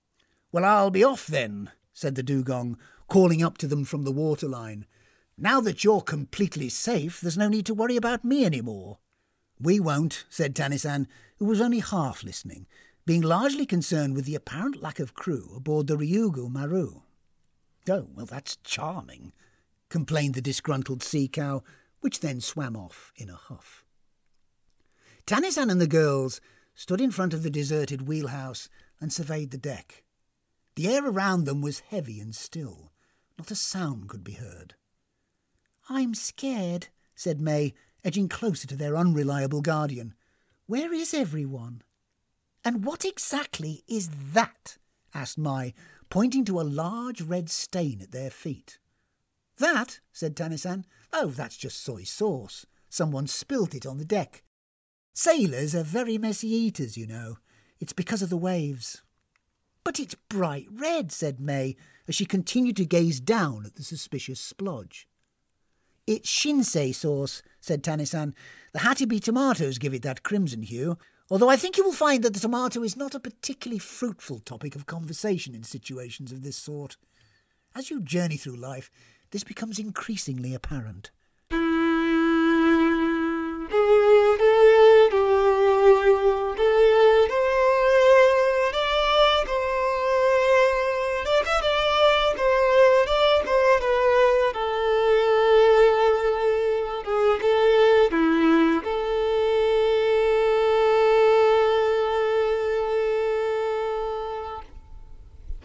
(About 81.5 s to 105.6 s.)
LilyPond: \new Staff \with { instrumentName = "violin" } { \time 4/4 \tempo 4 = 83 e'2. gis'4 | a'4 g'2 a'4 | c''2 d''4 c''4~ | c''4. d''16 e''16 d''4 c''4 |
d''8 c''8 b'4 a'2~ | a'4. gis'8 a'4 e'4 | a'1~ | a'1 | }